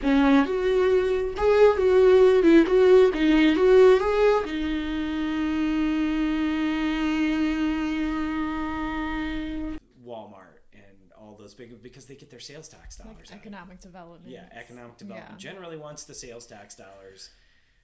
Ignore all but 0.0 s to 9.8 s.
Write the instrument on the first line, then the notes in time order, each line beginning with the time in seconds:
viola
0.02 C#4
0.45 F#4
1.37 G#4
1.77 F#4
2.43 E4
2.66 F#4
3.14 D#4
3.56 F#4
4.00 G#4
4.44 D#4